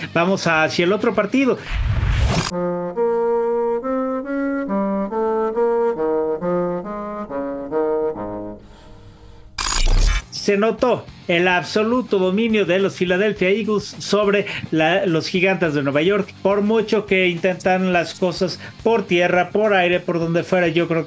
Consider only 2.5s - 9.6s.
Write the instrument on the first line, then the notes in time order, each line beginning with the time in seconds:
bassoon
2.50 F3
2.94 A#3
3.81 C4
4.23 C#4
4.67 G3
5.09 A3
5.54 A#3
5.95 D#3
6.40 F3
6.83 G#3
7.28 C#3
7.70 D#3
8.14 G#2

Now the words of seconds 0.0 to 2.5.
Vamos hacia el otro partido.